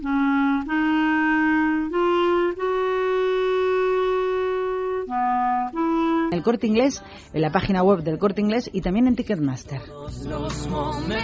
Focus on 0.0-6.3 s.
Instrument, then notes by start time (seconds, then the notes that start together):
clarinet
0.00 C#4
0.66 D#4
1.89 F4
2.56 F#4
5.06 B3
5.73 E4